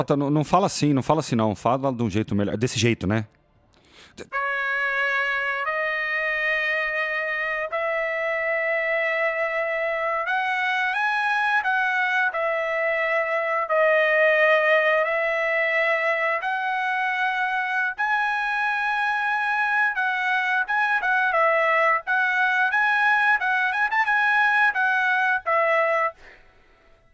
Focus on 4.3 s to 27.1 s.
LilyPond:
\new Staff \with { instrumentName = "trumpet" } { \time 4/4 \tempo 4 = 88 cis''2 dis''2~ | dis''4 e''2.~ | e''8. fis''4 gis''4 fis''4 e''16~ | e''4.~ e''16 dis''2 e''16~ |
e''4.~ e''16 fis''2~ fis''16 | gis''2. fis''4 | gis''8 fis''8 e''4 fis''4 gis''4 | fis''8 gis''16 a''16 gis''4 fis''4 e''4 | }